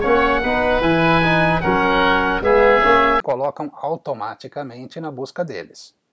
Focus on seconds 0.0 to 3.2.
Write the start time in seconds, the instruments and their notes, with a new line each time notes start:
0.00 tuba A#3, trombone C#4, oboe C#5 F#5
0.43 tuba B3, trombone D#4, oboe B4
0.80 tuba E3, trombone E4, oboe G#5
1.22 trombone D#4
1.60 tuba F#3, trombone C#4, oboe A#4 F#5
2.41 tuba G#3, trombone B3, oboe G#4 E5
2.82 tuba A#3, trombone C#4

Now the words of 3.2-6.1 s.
colocam automaticamente na busca deles.